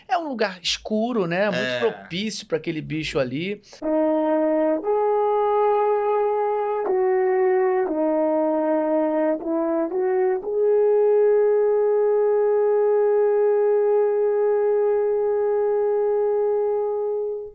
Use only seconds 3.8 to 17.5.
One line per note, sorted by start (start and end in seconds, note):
3.82 4.83 D#4
4.83 6.86 G#4
6.86 7.86 F#4
7.86 9.39 D#4
9.40 9.90 E4
9.90 10.41 F#4
10.42 17.54 G#4